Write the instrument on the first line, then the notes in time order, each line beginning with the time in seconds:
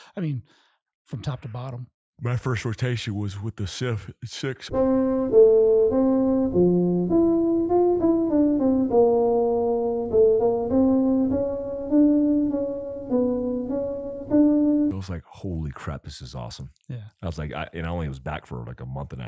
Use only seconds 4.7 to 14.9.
tuba
4.72 C4
5.31 A3
5.91 C4
6.53 F3
7.09 E4
7.69 F4
7.99 E4
8.30 D4
8.59 C4
8.90 A#3
10.11 A3
10.39 A#3
10.70 C4
11.30 C#4
11.90 D4
12.49 C#4
13.10 B3
13.69 C#4
14.30 D4